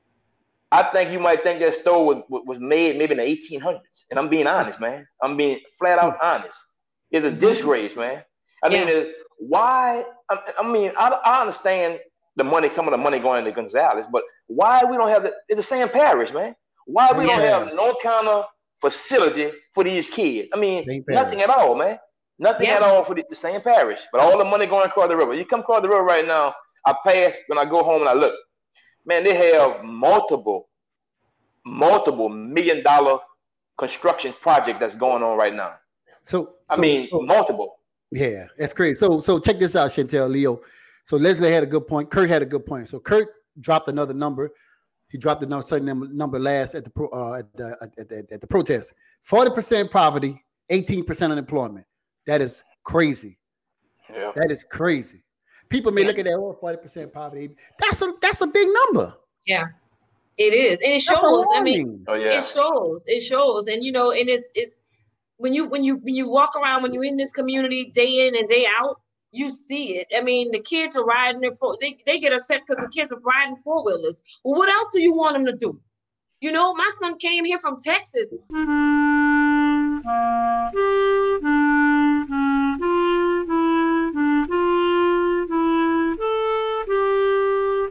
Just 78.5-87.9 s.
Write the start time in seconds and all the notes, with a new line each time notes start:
78.50 D#4
78.65 D4
80.03 A#3
80.73 G4
81.40 D4
82.26 C#4
82.78 F4
83.45 E4
84.12 D4
84.48 F4
85.47 E4
86.17 A4
86.86 G4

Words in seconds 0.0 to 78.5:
I think you might think that stove was, was made maybe in the 1800s. And I'm being honest, man. I'm being flat out honest. It's a mm-hmm. disgrace, man. I yeah. mean, why? I, I mean, I, I, understand the money, some of the money going to Gonzales, but why we don't have the, it's the same parish, man. Why we yeah. don't have no kind of facility for these kids? I mean, nothing at all, man. Nothing yeah. at all for the, the, same parish, but all the money going across the river. You come across the river right now, I pass when I go home and I look man, they have multiple, multiple million dollar construction projects that's going on right now. So, I mean, so, multiple. Yeah, that's great. So, so check this out, Chantel Leo. So Leslie had a good point. Kurt had a good point. So Kurt dropped another number. He dropped another certain number last at the pro, uh, at the at the, at the protest. Forty percent poverty, eighteen percent unemployment. That is crazy. Yeah. That is crazy. People may yeah. look at that, oh, 40% poverty. That's a that's a big number. Yeah. It is. And it shows. I mean, oh, yeah. it shows. It shows. And you know, and it's it's when you when you when you walk around when you're in this community day in and day out, you see it. I mean, the kids are riding their four, they, they get upset because the kids are riding four wheelers. Well, what else do you want them to do? You know, my son came here from Texas,